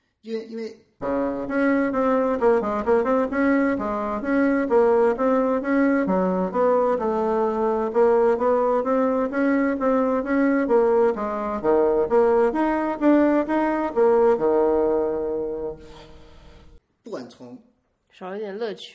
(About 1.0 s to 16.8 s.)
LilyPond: \new Staff \with { instrumentName = "bassoon" } { \time 4/4 \tempo 4 = 130 cis4 cis'4 c'4 ais8 gis8 | ais8 c'8 cis'4 gis4 cis'4 | ais4 c'4 cis'4 fis4 | b4 a2 ais4 |
b4 c'4 cis'4 c'4 | cis'4 ais4 gis4 dis4 | ais4 dis'4 d'4 dis'4 | ais4 dis2. | }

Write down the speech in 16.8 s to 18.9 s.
不管从少了一点乐趣。